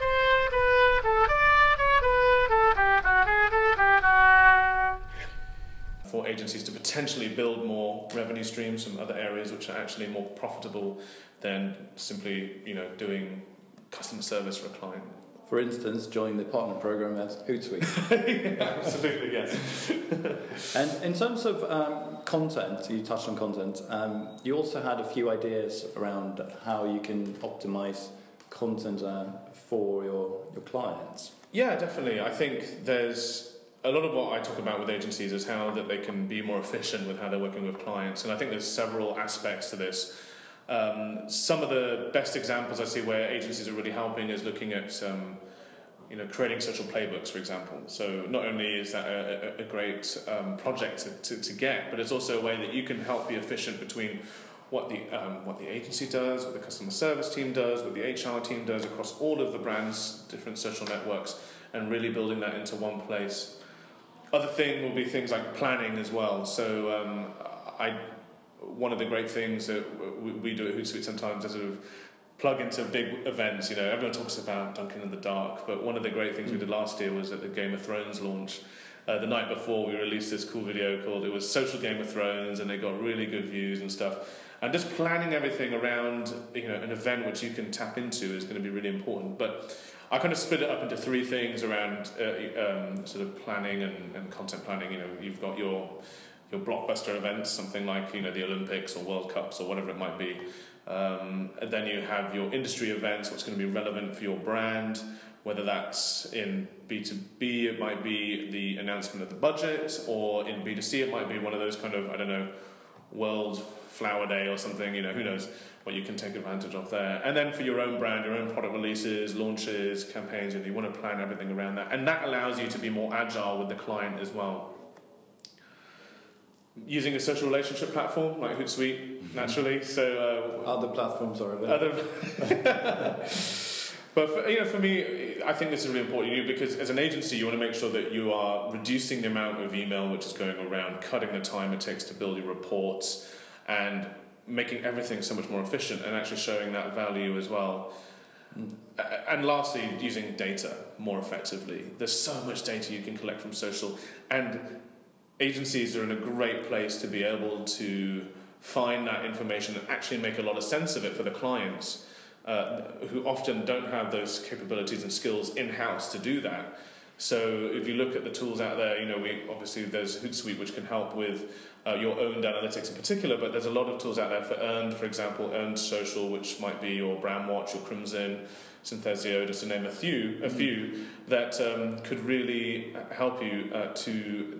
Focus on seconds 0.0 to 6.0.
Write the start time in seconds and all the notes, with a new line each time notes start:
0.00 C5
0.51 B4
1.03 A4
1.28 D5
1.77 C#5
2.01 B4
2.49 A4
2.75 G4
3.04 F#4
3.25 G#4
3.51 A4
3.77 G4
4.01 F#4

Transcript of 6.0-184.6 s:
for agencies to potentially build more revenue streams from other areas which are actually more profitable than simply you know doing customer service for a client. For instance, join the partner program at Hootsuite. Absolutely, yes. and in terms of um, content, you touched on content. Um, you also had a few ideas around how you can optimize content uh, for your your clients. Yeah, definitely. I think there's a lot of what I talk about with agencies is how that they can be more efficient with how they're working with clients, and I think there's several aspects to this. Um, some of the best examples I see where agencies are really helping is looking at um, you know creating social playbooks, for example. So not only is that a, a, great um, project to, to, to get, but it's also a way that you can help be efficient between what the um, what the agency does, what the customer service team does, what the HR team does across all of the brands, different social networks, and really building that into one place. Other thing will be things like planning as well. So um, I one of the great things that we, we do at Hootsuite sometimes is sort of plug into big events. You know, everyone talks about Dunking in the Dark, but one of the great things we did last year was at the Game of Thrones launch. Uh, the night before, we released this cool video called "It was Social Game of Thrones," and it got really good views and stuff. And just planning everything around, you know, an event which you can tap into is going to be really important. But I kind of split it up into three things around uh, um, sort of planning and, and content planning. You know, you've got your your blockbuster events, something like you know the Olympics or World Cups or whatever it might be. Um, and then you have your industry events, what's going to be relevant for your brand, whether that's in B2B, it might be the announcement of the budget, or in B2C, it might be one of those kind of, I don't know, World Flower Day or something, you know, who knows what you can take advantage of there. And then for your own brand, your own product releases, launches, campaigns, and you want to plan everything around that. And that allows you to be more agile with the client as well using a social relationship platform like Hootsuite, naturally. So uh, other platforms are available. Other but for, you know, for me, I think this is really important because as an agency, you want to make sure that you are reducing the amount of email which is going around, cutting the time it takes to build your reports, and making everything so much more efficient, and actually showing that value as well. Mm. And lastly, using data more effectively. There's so much data you can collect from social, and agencies are in a great place to be able to find that information and actually make a lot of sense of it for the clients uh, who often don't have those capabilities and skills in house to do that. So if you look at the tools out there, you know, we obviously there's Hootsuite which can help with uh, your owned analytics in particular, but there's a lot of tools out there for earned, for example, earned social, which might be your Brandwatch, your Crimson, Synthesio, just to name a few, a few that um, could really help you uh, to